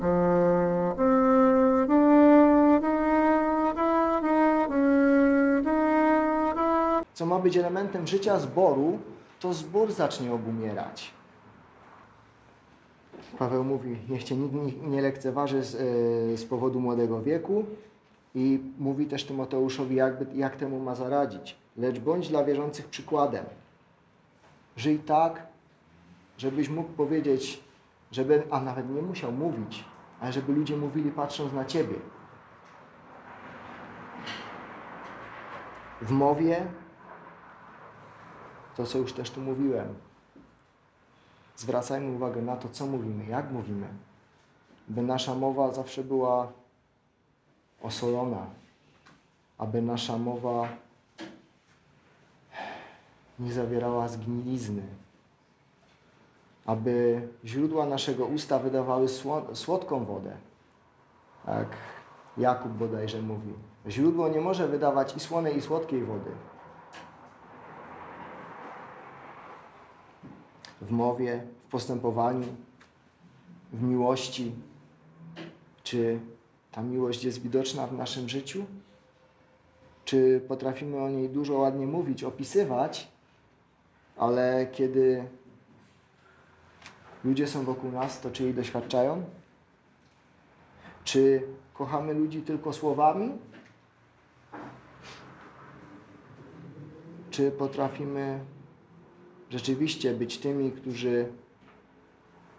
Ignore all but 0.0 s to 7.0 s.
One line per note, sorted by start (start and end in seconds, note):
0.00 0.94 F3
0.96 1.87 C4
1.87 2.80 D4
2.80 3.74 D#4
3.75 4.21 E4
4.21 4.68 D#4
4.68 5.62 C#4
5.64 6.55 D#4
6.55 7.02 E4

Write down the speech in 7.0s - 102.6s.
co ma być elementem życia zboru, to zbór zacznie obumierać. Paweł mówi, niech cię nikt nie lekceważy z, e, z powodu młodego wieku i mówi też Tymoteuszowi, jakby, jak temu ma zaradzić. Lecz bądź dla wierzących przykładem. Żyj tak, żebyś mógł powiedzieć, żeby, a nawet nie musiał mówić, ale żeby ludzie mówili patrząc na Ciebie. W mowie, to co już też tu mówiłem, zwracajmy uwagę na to, co mówimy, jak mówimy, by nasza mowa zawsze była osolona, aby nasza mowa nie zawierała zgnilizny, aby źródła naszego usta wydawały słodką wodę, jak Jakub bodajże mówi. Źródło nie może wydawać i słonej, i słodkiej wody. W mowie, w postępowaniu, w miłości? Czy ta miłość jest widoczna w naszym życiu? Czy potrafimy o niej dużo ładnie mówić, opisywać, ale kiedy ludzie są wokół nas, to czy jej doświadczają? Czy kochamy ludzi tylko słowami? Czy potrafimy rzeczywiście być tymi, którzy